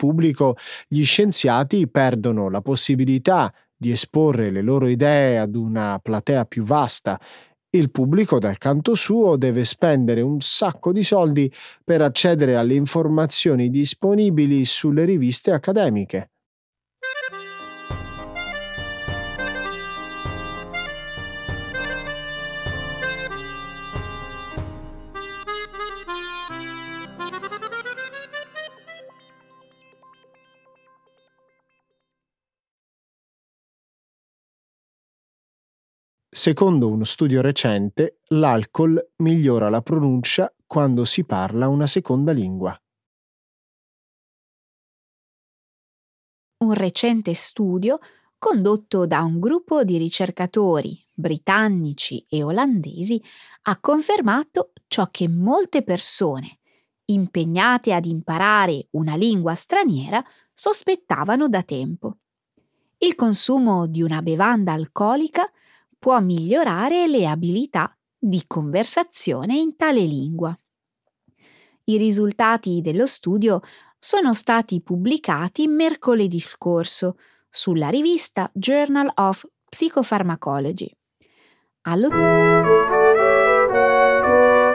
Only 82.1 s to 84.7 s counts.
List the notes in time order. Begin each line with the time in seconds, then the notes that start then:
82.10 E3 E4 G#4 E5
82.63 A3 A4 C#5
82.88 F#4 D5
83.14 G4 C#5 E5
83.45 B4
83.68 A#3 F#4 C#5 F#5
84.22 B3 B4 D5